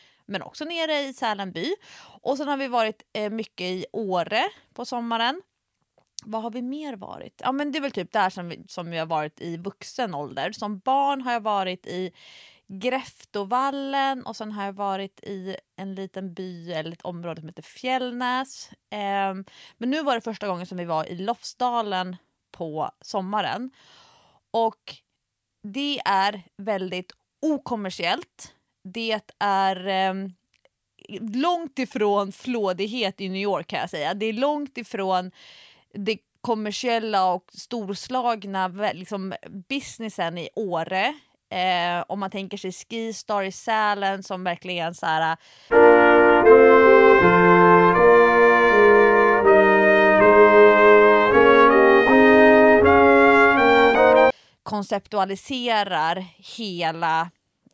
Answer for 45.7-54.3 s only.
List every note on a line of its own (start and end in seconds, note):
45.70 46.43 A#3
45.70 46.47 D4
45.70 46.83 F4
45.70 46.44 A#4
46.43 47.18 A3
46.43 47.21 C4
46.43 47.94 C5
46.83 47.20 G4
47.20 47.95 F3
47.20 49.43 F4
47.20 47.93 A4
47.93 48.70 A#3
47.93 50.18 A#4
47.93 49.44 D5
48.70 49.42 G#3
49.42 50.17 G3
49.42 51.30 D#4
49.42 50.20 D#5
50.19 51.32 G#3
50.19 51.71 G#4
50.19 51.32 C5
51.30 52.07 A#3
51.30 52.05 C#4
51.30 51.69 C#5
51.69 52.04 G4
51.69 52.82 D#5
52.04 52.82 C4
52.04 52.81 D#4
52.04 53.54 G#4
52.81 53.93 C#4
52.81 53.57 C#4
52.81 53.57 F5
53.57 54.30 A#3
53.57 53.95 A#4
53.57 53.94 G5
53.94 54.30 D#4
53.94 54.30 C5
53.94 54.13 F#5
54.15 54.30 G5